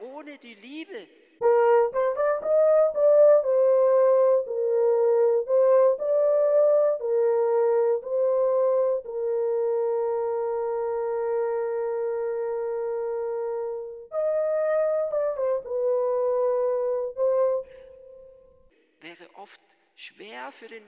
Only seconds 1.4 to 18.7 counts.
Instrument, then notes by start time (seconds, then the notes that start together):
horn
1.41 A#4
1.92 C5
2.15 D5
2.42 D#5
2.94 D5
3.43 C5
4.46 A#4
5.46 C5
5.98 D5
6.99 A#4
8.02 C5
9.05 A#4
14.11 D#5
15.11 D5
15.36 C5
15.64 B4
17.16 C5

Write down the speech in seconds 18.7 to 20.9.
wäre oft schwer für den